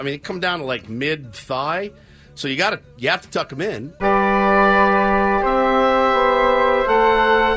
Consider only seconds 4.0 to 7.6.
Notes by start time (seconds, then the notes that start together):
4.00 G3 G4 B4 D5
5.41 C4 C5 E5
6.12 B3
6.85 A3 A4 F#5